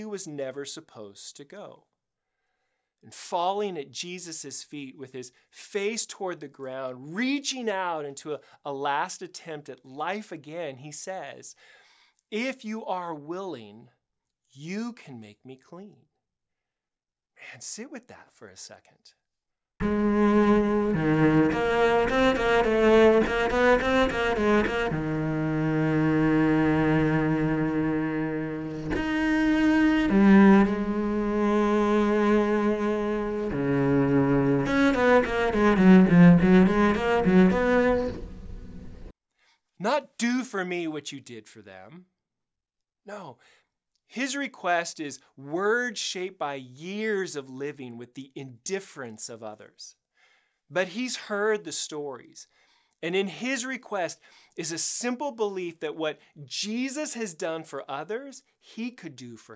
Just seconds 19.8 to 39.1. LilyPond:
\new Staff \with { instrumentName = "cello" } { \time 4/4 \tempo 4 = 105 gis2 dis4 ais4 | c'8 ais8 a4 ais8 b8 c'8 ais8 | gis8 ais8 dis2.~ | dis1 |
dis'2 g4 gis4~ | gis1 | cis2 cis'8 b8 ais8 gis8 | fis8 f8 fis8 gis8 ais8 fis8 b4 | }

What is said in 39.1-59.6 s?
Not do for me what you did for them no. His request is words shaped by years of living with the indifference of others. But he's heard the stories. And in his request is a simple belief that what Jesus has done for others, he could do for